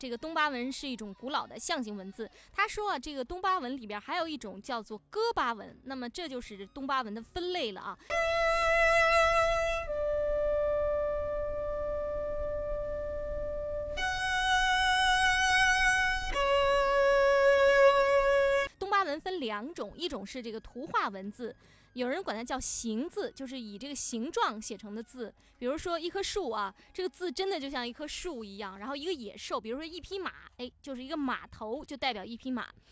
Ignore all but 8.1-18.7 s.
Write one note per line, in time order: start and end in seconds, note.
8.10 9.86 E5
9.86 13.96 D5
13.96 16.31 F#5
16.34 18.67 C#5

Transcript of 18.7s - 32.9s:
东巴文分两种，一种是这个图画文字，有人管它叫形字，就是以这个形状写成的字。比如说一棵树啊，这个字真的就像一棵树一样。然后一个野兽，比如说一匹马，哎，就是一个马头，就代表一匹马。